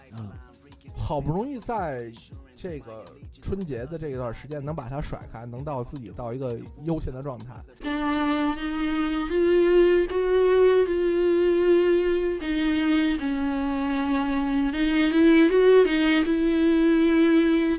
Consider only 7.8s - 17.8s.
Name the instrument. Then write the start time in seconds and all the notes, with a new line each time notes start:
viola
7.84 D4
8.57 D#4
9.29 F4
10.09 F#4
10.86 F4
12.41 D#4
13.19 C#4
14.73 D#4
15.11 E4
15.49 F#4
15.85 D#4
16.25 E4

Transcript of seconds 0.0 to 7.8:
嗯好不容易在这个春节的这段时间能把它甩开，能到自己到一个悠闲的状态，